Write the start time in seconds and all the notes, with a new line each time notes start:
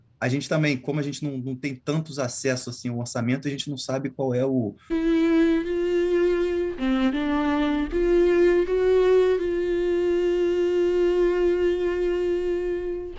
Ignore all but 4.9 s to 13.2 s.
4.90 E4
5.65 F4
6.78 C4
7.13 D4
7.91 F4
8.66 F#4
9.38 F4